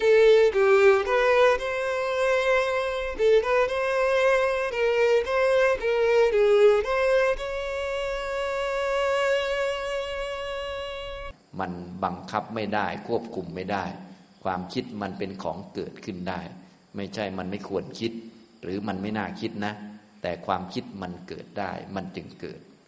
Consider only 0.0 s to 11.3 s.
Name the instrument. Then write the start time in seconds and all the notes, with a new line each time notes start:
violin
0.00 A4
0.53 G4
1.05 B4
1.58 C5
3.18 A4
3.43 B4
3.68 C5
4.71 A#4
5.25 C5
5.80 A#4
6.32 G#4
6.83 C5
7.37 C#5